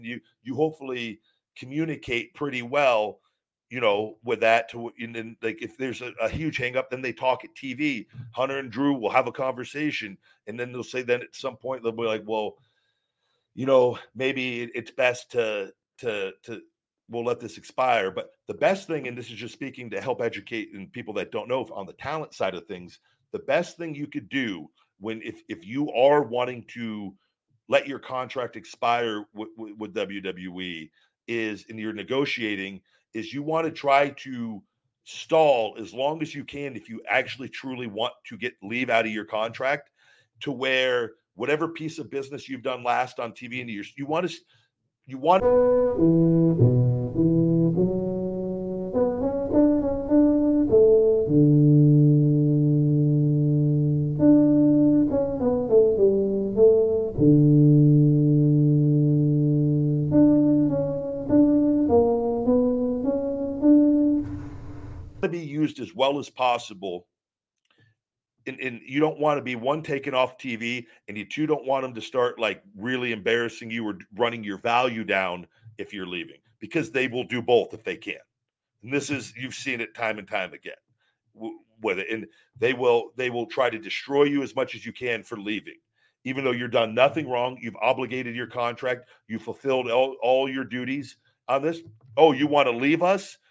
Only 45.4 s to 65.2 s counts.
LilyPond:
\new Staff \with { instrumentName = "tuba" } { \time 4/4 \tempo 4 = 102 b4 e4 b,4 e4 | fis2 b8 cis'8 d'8 cis'8 | d'4 a4 d2~ | d2. d'4~ |
d'8 cis'8 b8 a8 g4 a4 | d1~ | d4 d'4 cis'4 d'4 | ais4 b4 cis'4 d'4 | }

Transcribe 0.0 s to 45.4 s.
you you hopefully communicate pretty well you know, with that to and then like if there's a, a huge hangup, then they talk at TV. Hunter and Drew will have a conversation, and then they'll say then at some point they'll be like, well, you know, maybe it's best to to to we'll let this expire. But the best thing, and this is just speaking to help educate and people that don't know on the talent side of things, the best thing you could do when if if you are wanting to let your contract expire with, with, with WWE is and you're negotiating is you want to try to stall as long as you can if you actually truly want to get leave out of your contract to where whatever piece of business you've done last on TV and you you want to you want